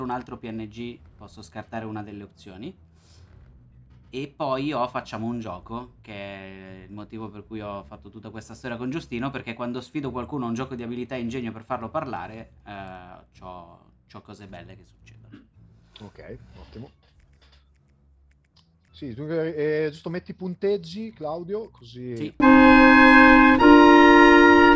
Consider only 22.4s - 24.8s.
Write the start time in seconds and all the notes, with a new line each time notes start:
22.40 C4 D#4 C5 G#5
23.58 D4 F4 A#4 A#5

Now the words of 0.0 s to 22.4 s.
un altro PNG posso scartare una delle opzioni. E poi ho facciamo un gioco, che è il motivo per cui ho fatto tutta questa storia con Giustino, perché quando sfido qualcuno a un gioco di abilità e ingegno per farlo parlare, eh, ho cose belle che succedono. Ok, ottimo. Sì, eh, giusto metti i punteggi, Claudio, così... Sì.